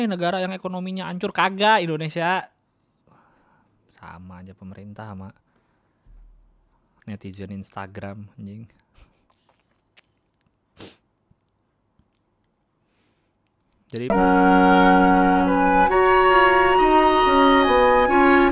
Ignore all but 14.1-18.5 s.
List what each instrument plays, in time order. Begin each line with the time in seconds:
14.10 bassoon F#3, clarinet C#4, oboe A#4, flute F#5
15.46 oboe B4, flute G#5
15.87 clarinet F#4, bassoon F#4, oboe C#5, flute A#5
16.29 bassoon F4
16.78 bassoon D#4, oboe D#5
17.26 bassoon C#4
17.62 bassoon B3, flute G#5
18.07 bassoon C#4, clarinet F4, oboe C#5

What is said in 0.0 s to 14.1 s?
negara yang ekonominya hancur? Kagak Indonesia sama aja pemerintah sama netizen Instagram anjing. Jadi